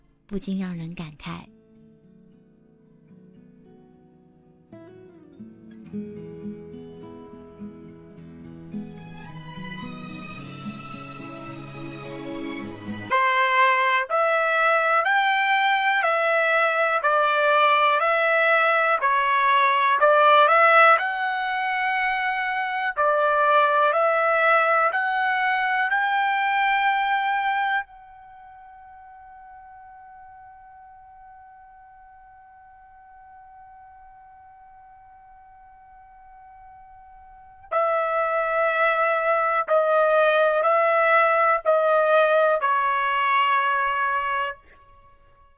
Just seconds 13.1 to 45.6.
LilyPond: \new Staff \with { instrumentName = "trumpet" } { \time 4/4 \tempo 4 = 61 c''4 e''4 g''4 e''4 | d''4 e''4 cis''4 d''8 e''8 | fis''2 d''4 e''4 | fis''4 g''2 fis''4~ |
fis''1~ | fis''1~ | fis''4 e''2 dis''4 | e''4 dis''4 cis''2 | }